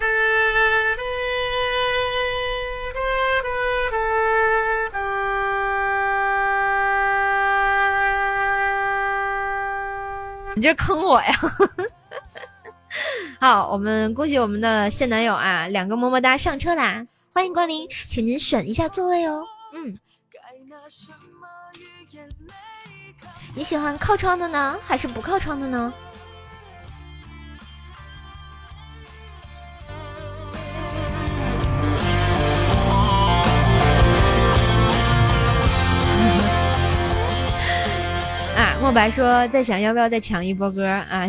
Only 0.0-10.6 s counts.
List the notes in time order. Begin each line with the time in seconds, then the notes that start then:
0.00 A4
0.97 B4
2.94 C5
3.42 B4
3.91 A4
4.92 G4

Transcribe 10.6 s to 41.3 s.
你这坑我呀！好，我们恭喜我们的现男友啊，两个么么哒上车啦！欢迎光临，请您选一下座位哦。嗯，你喜欢靠窗的呢，还是不靠窗的呢？啊，墨白说：“在想要不要再抢一波歌啊？